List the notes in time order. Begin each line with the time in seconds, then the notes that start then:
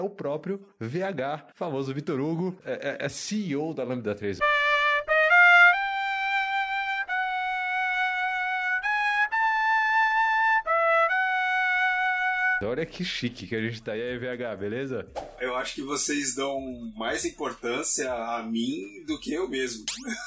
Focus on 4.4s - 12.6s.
4.40 D5
5.08 D#5
5.30 F5
5.73 G5
7.07 F#5
8.82 G#5
9.31 A5
10.65 E5
11.08 F#5